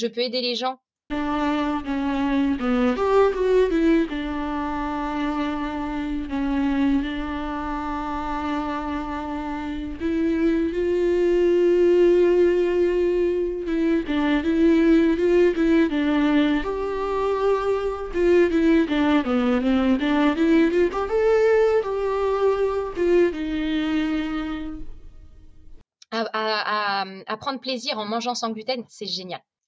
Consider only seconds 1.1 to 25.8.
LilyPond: \new Staff \with { instrumentName = "viola" } { \time 4/4 \tempo 4 = 81 d'4 cis'4 b8 g'8 fis'8 e'8 | d'2. cis'4 | d'1 | e'4 f'2.~ |
f'4 e'8 d'8 e'4 f'8 e'8 | d'4 g'2 f'8 e'8 | d'8 b8 c'8 d'8 e'8 f'16 g'16 a'4 | g'4. f'8 dis'2 | }